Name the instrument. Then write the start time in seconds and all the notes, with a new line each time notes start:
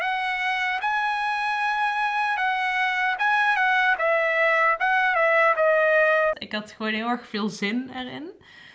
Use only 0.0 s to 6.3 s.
trumpet
0.00 F#5
0.81 G#5
2.36 F#5
3.18 G#5
3.56 F#5
3.98 E5
4.80 F#5
5.15 E5
5.56 D#5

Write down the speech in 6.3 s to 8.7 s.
Ik had gewoon heel erg veel zin erin.